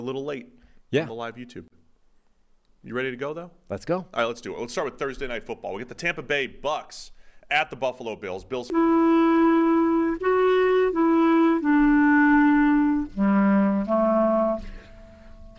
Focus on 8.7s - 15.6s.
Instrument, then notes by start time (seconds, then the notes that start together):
clarinet
8.70 E4
10.20 F#4
10.92 E4
11.60 D4
13.14 G3
13.86 A3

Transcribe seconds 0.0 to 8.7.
a little late Yeah. on the live YouTube. You ready to go though? Let's go. All right, let's do it. Let's start with Thursday night football. We get the Tampa Bay Bucks at the Buffalo Bills. Bills